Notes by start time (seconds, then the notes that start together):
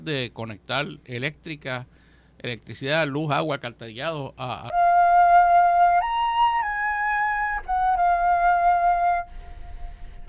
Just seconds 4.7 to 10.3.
4.70 F5
6.00 A#5
6.62 G#5
7.66 F#5
7.96 F5